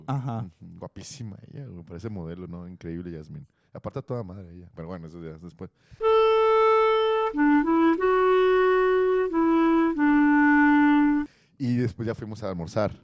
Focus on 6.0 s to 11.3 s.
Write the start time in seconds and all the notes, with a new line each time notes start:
6.00 A4
7.33 D4
7.62 E4
7.97 F#4
9.29 E4
9.94 D4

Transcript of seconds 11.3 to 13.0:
Y después ya fuimos a almorzar.